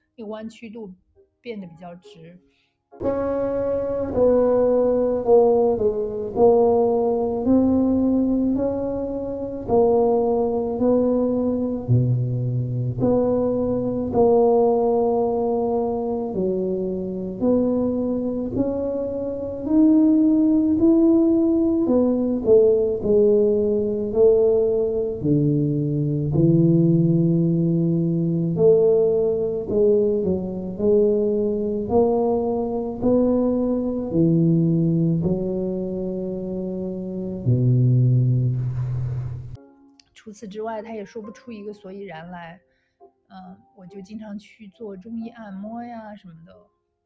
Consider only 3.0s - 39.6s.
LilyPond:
\new Staff \with { instrumentName = "tuba" } { \time 4/4 \tempo 4 = 54 cis'4 b4 ais8 gis8 ais4 | c'4 cis'4 ais4 b4 | b,4 b4 ais2 | fis4 b4 cis'4 dis'4 |
e'4 b8 a8 gis4 a4 | d4 e2 a4 | gis8 fis8 gis4 ais4 b4 | e4 fis2 b,4 | }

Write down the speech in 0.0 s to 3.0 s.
那个弯曲度变得比较直。